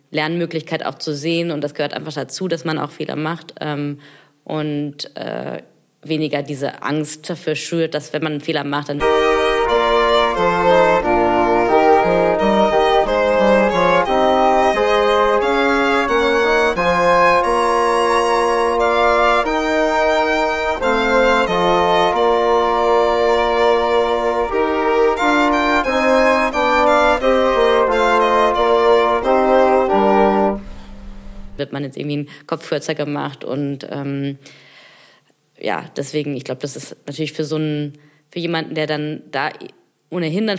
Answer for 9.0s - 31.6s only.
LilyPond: <<
  \new Staff \with { instrumentName = "violin" } { \time 4/4 \tempo 4 = 89 dis''4 d''4 c''4 ais'4~ | ais'4 dis''4 c''4 cis''8 dis''8~ | dis''4. f''4 fis''4 gis''8~ | gis''8 ais''2 f''4 g''8~ |
g''4. f''4 dis''4 d''8~ | d''2. ais'4 | f''8 g''8 gis''4 g''8 f''8 dis''4 | f''8 dis''8 d''4 c''4 ais'4 | }
  \new Staff \with { instrumentName = "flute" } { \time 4/4 ais'2 a'4 f'4 | g'8 gis'8 ais'8 g'8 gis'4. g'8~ | g'8 c''4 cis''2 c''8~ | c''8 cis''2 d''4 ais'8~ |
ais'4. c''4 a'4 ais'8~ | ais'1~ | ais'4 c''4 d''4 c''4~ | c''4 ais'4 g'2 | }
  \new Staff \with { instrumentName = "trombone" } { \time 4/4 g'4 f'4. dis'8 d'4 | dis'2. f'8 dis'8~ | dis'8 gis'2 cis'8 dis'8 f'8~ | f'2.~ f'8 dis'8~ |
dis'4. c'4 f'4.~ | f'2. g'4 | f'4 dis'4 d'4 g'4 | f'2 dis'4 d'4 | }
  \new Staff \with { instrumentName = "bassoon" } { \time 4/4 dis4 ais4 f4 ais,4 | dis8 f8 g8 dis8 gis8 g8 f8 c'8~ | c'8 gis4 cis'4 ais4 f8~ | f8 ais2. dis'8~ |
dis'4. a4 f4 ais8~ | ais2. dis'4 | d'4 c'4 b4 c'8 ais8 | a4 ais4 c'4 g4 | }
>>